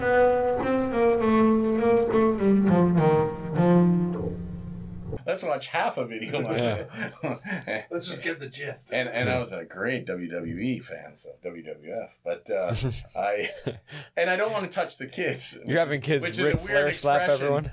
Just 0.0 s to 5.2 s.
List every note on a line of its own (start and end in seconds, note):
0.00 0.59 B3
0.62 0.91 C4
0.91 1.21 A#3
1.21 1.78 A3
1.78 2.08 A#3
2.12 2.39 A3
2.39 2.68 G3
2.69 2.98 F3
2.98 3.56 D#3
3.56 4.15 F3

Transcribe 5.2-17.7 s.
Let's watch half a video. Let's just get the gist. and and I was a great WWE fan, so WWF. But uh, I and I don't want to touch the kids. You're having kids which is a Ric weird Flair slap expression, everyone.